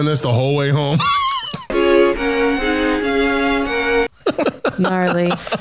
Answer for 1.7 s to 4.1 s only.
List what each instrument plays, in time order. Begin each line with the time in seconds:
1.70 cello C#4, viola F4, violin G#4 C#5
2.15 cello A#3, viola C#4, violin A#4 F#5
2.57 cello C4, viola D#4, violin G#4
3.01 cello C#4, viola C#4, violin F5
3.65 cello A#3, violin A#4 F#5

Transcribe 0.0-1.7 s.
this the whole way home.